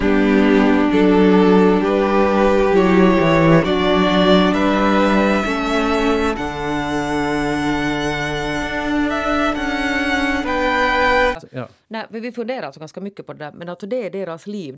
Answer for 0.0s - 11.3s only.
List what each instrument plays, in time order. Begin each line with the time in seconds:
0.00 cello G3, viola B3, violin D4 G4
0.90 cello F#3, viola D4, violin A4
1.80 cello G3, violin G4 B4
2.71 cello F#3, viola E4, violin C#5
3.20 cello E3
3.63 cello F#3, viola D4, violin F#4 D5
4.52 cello G3, violin B4 E5
5.45 cello A3, viola C#4, violin A4
6.36 cello D3, viola D4, violin F#5
8.62 cello D4
9.09 violin E5
9.54 cello C#4, violin F#5
10.43 cello B3, violin B4 G5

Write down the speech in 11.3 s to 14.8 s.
Alltså, ja. Nej, vi funderar alltså ganska mycket på det där. Men alltså det är deras liv.